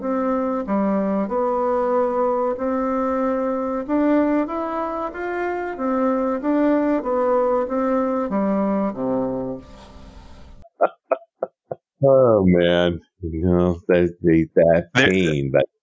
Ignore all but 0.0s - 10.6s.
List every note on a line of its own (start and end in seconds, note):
0.00 0.64 C4
0.66 1.27 G3
1.27 2.55 B3
2.57 3.85 C4
3.87 4.47 D4
4.47 5.11 E4
5.13 5.76 F4
5.76 6.40 C4
6.41 7.02 D4
7.02 7.66 B3
7.67 8.29 C4
8.29 8.93 G3
8.93 9.57 C3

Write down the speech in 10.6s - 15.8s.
oh man, you know that that pain, but